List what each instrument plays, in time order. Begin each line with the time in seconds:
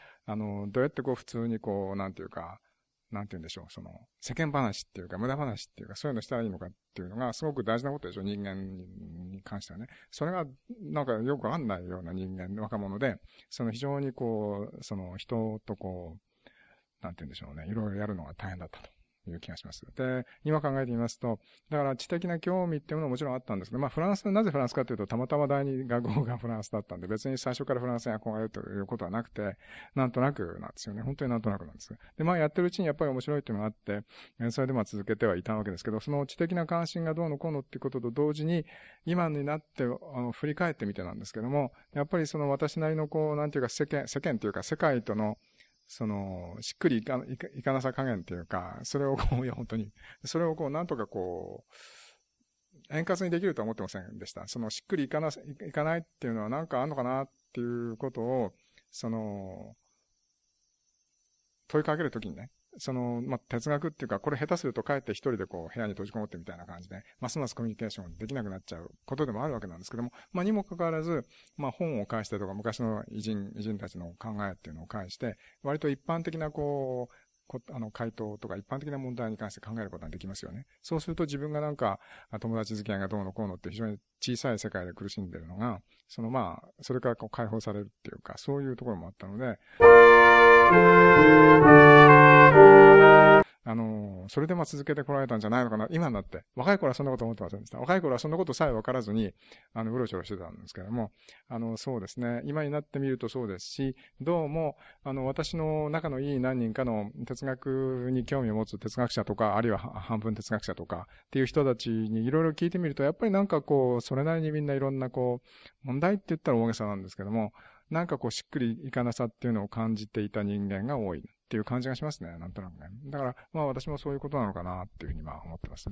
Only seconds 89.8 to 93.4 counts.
89.80 tuba A#3, trombone F4, horn A#4, trumpet D5
90.68 tuba F3, horn A4, trumpet C5
91.15 tuba D#3
91.60 tuba D3, trombone F#4, trumpet D5
92.08 trumpet C5
92.51 tuba G3, trombone D4, horn G4, trumpet A#4
92.98 trombone D#4